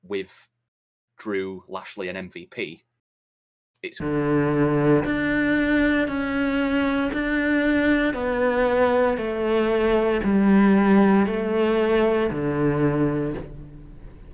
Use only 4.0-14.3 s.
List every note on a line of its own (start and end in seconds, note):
4.00 5.03 D3
5.04 6.07 D4
6.07 7.11 C#4
7.13 8.13 D4
8.13 9.17 B3
9.17 10.20 A3
10.23 11.26 G3
11.26 12.29 A3
12.30 13.34 D3